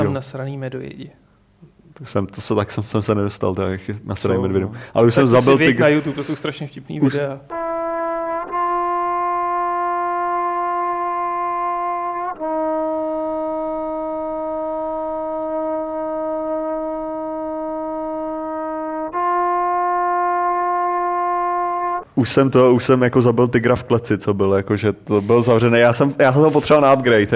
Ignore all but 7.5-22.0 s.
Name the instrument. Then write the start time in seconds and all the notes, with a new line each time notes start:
trombone
7.50 E4
8.48 F4
12.35 D#4
19.12 F4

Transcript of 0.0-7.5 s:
tam nasraný medvědi. To jsem, to se, tak jsem, jsem se nedostal tak na Co? medvědu. Ale už Tak jsem zabil ty, na YouTube, to jsou strašně vtipný Už- videa.